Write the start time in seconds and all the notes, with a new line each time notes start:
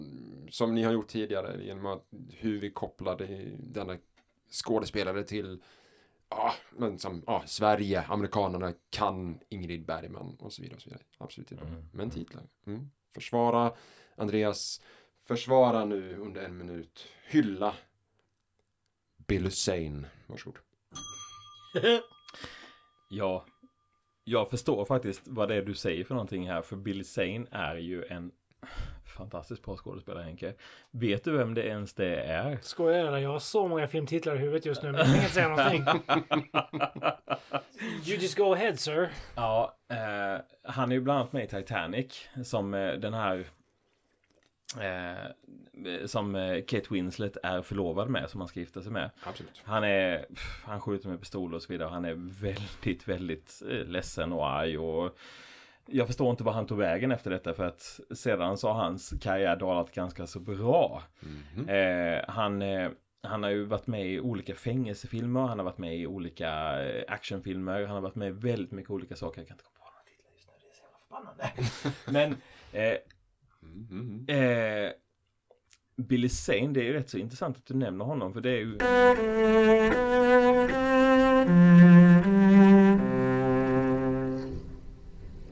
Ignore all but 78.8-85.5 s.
78.80 B3
79.16 A3
79.93 B3
80.70 C4
81.46 F3
82.22 G3
82.97 C3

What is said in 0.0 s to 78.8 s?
som ni har gjort tidigare genom att, hur vi kopplade denna skådespelare till ja, men som, ja, Sverige, amerikanerna kan Ingrid Bergman och så vidare. Och så vidare. Absolut inte. Men titlar. Mm. Försvara Andreas. Försvara nu under en minut. Hylla Bill Hussein. Varsågod. Ja, jag förstår faktiskt vad det är du säger för någonting här. För Billy Zane är ju en fantastiskt bra skådespelare Henke. Vet du vem det ens det är? Skojar eller? Jag har så många filmtitlar i huvudet just nu men jag kan inte säga någonting. You just go ahead sir. Ja, eh, han är ju bland annat med i Titanic som eh, den här eh, som eh, Kate Winslet är förlovad med som han ska gifta sig med. Absolut. Han är, han skjuter med pistol och så vidare. Han är väldigt, väldigt eh, ledsen och arg och jag förstår inte vad han tog vägen efter detta för att sedan så har hans karriär dalat ganska så bra. Eh, han, eh, han har ju varit med i olika fängelsefilmer, han har varit med i olika eh, actionfilmer, han har varit med i väldigt mycket olika saker. Jag kan inte komma på några titlar just nu, det är så jävla förbannande. Men eh, Mm. Eh, Billy Zane, det är rätt så intressant att du nämner honom för det är ju